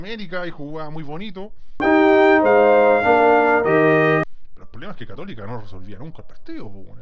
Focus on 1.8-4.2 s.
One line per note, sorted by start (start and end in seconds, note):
1.80 2.42 D#4
1.80 3.02 D#4
1.80 2.40 G4
1.80 2.41 G5
2.40 3.03 G#3
2.40 3.02 C5
2.40 3.64 F5
3.02 3.64 A#3
3.02 3.63 D4
3.02 4.23 A#4
3.64 4.23 D#3
3.64 4.23 G4
3.64 4.23 D#5